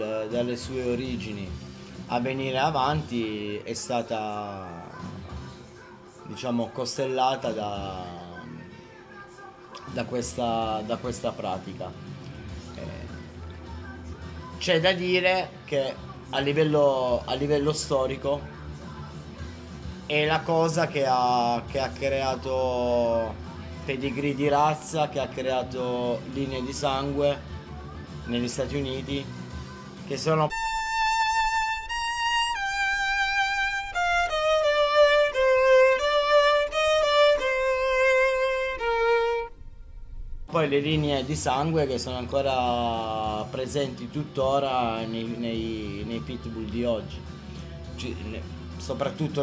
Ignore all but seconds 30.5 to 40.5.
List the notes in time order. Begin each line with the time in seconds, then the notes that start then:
30.50 A5
31.89 A#5
32.54 G5
33.94 F5
34.29 D#5
34.63 D5
35.33 C5
35.98 D5
36.72 D#5
37.02 D5
37.39 C5
38.78 A#4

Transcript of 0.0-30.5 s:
eh, dalle sue origini a venire avanti è stata diciamo costellata da, da, questa, da questa pratica Eh, c'è da dire che a livello, a livello storico è la cosa che ha, che ha creato pedigree di razza, che ha creato linee di sangue negli Stati Uniti, che sono